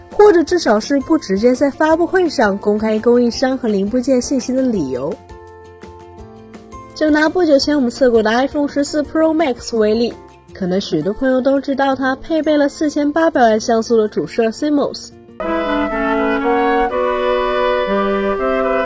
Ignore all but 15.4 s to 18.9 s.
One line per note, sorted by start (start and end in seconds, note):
15.40 15.90 G#3
15.40 15.64 E4
15.40 15.89 B4
15.40 16.40 E5
15.64 15.89 D4
15.90 16.39 A3
15.90 16.88 C#4
15.90 16.15 A4
16.18 16.39 B4
16.39 16.89 A#3
16.39 16.89 C#5
16.39 16.89 F#5
16.89 17.86 B3
16.89 17.86 F#4
16.89 18.37 B4
16.89 18.37 D5
17.86 18.35 G3
17.86 18.84 G4
18.38 18.85 C4
18.38 18.63 C5
18.38 18.85 E5
18.63 18.85 B4